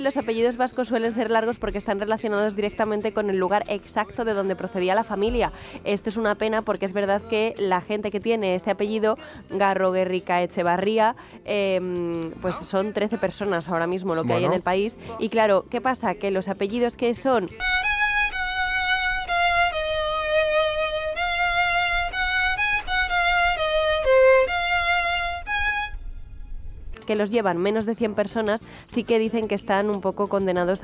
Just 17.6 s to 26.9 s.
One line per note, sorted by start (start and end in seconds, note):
17.60 17.83 F#5
17.83 18.31 G#5
18.32 19.27 F#5
19.27 19.72 F5
19.72 21.15 D#5
21.15 22.10 F5
22.12 22.57 F#5
22.57 22.80 G#5
22.87 23.09 F#5
23.09 23.56 F5
23.56 24.04 D#5
24.04 24.47 C5
24.47 25.42 F5
25.46 25.94 G#5